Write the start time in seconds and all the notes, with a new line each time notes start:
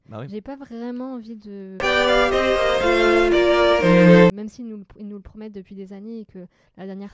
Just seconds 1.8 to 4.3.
1.80 B3 G4 D5 G5
2.07 F5
2.30 C4 C5 D#5
2.55 A#3
2.80 A3 F4 F5
3.31 A#3 A#4 D5
3.80 F3 D#4 C5
4.07 A4